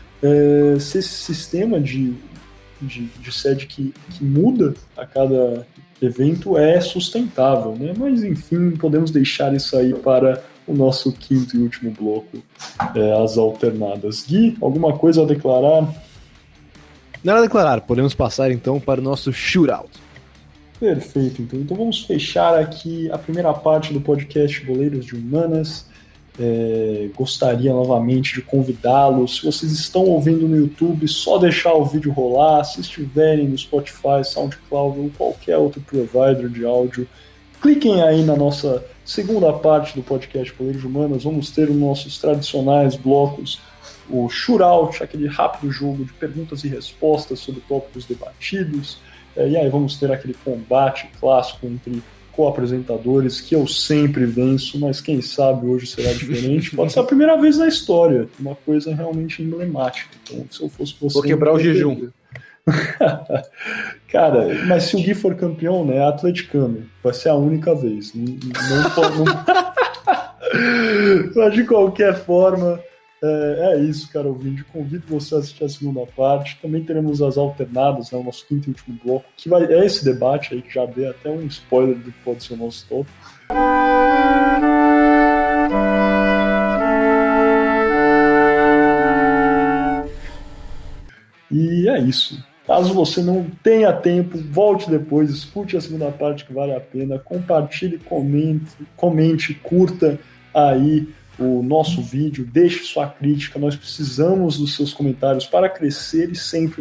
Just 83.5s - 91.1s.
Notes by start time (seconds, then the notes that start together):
83.50 B3 D4 B4 G5
84.07 C#4
84.59 D4 A4 F#5
85.69 G3 B4 E5
86.75 C#4 A4
86.82 A3
87.86 D3 D4 F#5
88.95 C#4